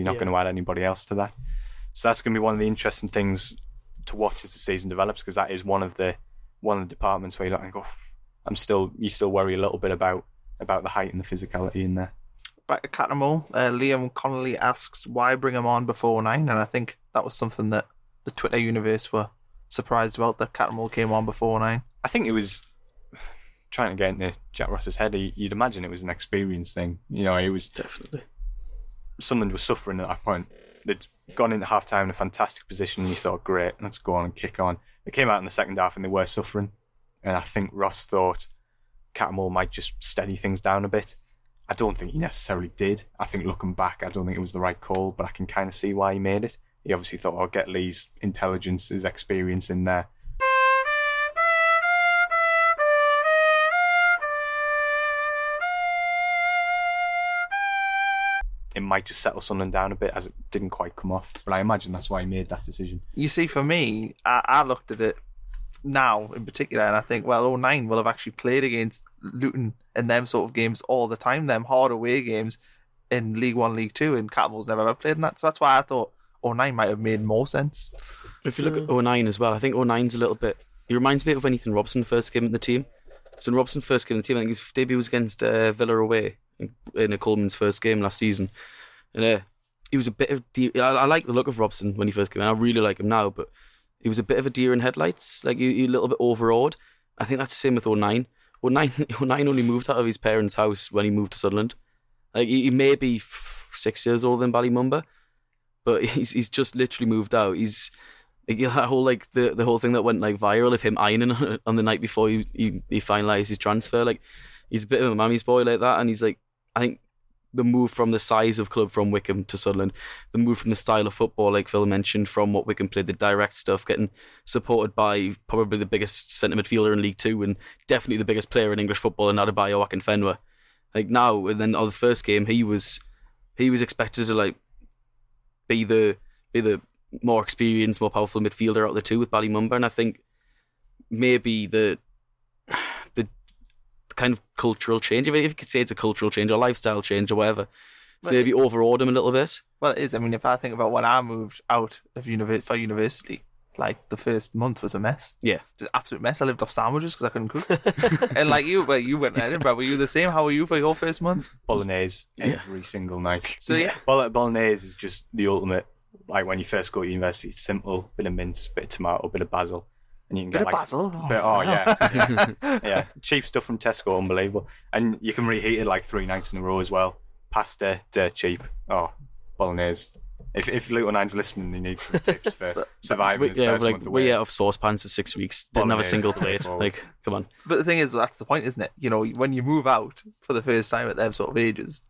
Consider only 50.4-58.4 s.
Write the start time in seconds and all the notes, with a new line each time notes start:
50.40 C5
50.84 D5
51.36 E5
51.81 F5
52.30 E5
52.78 D5
53.23 D#5
53.70 F5
54.20 D5
55.60 F5
57.50 G5